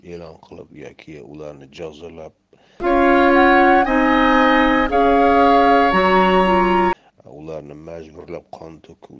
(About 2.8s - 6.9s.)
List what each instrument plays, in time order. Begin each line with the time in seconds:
2.80 bassoon C#4, clarinet F4, oboe C#5, flute F5
3.33 flute F#5
3.84 bassoon C4, clarinet D#4, oboe D#5, flute G#5
4.88 bassoon C#4, clarinet G#4, oboe C#5, flute F5
5.91 bassoon F#3, clarinet F#4, flute A#5
6.44 clarinet F4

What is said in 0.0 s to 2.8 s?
e'lon qilib yoki ularni jazolab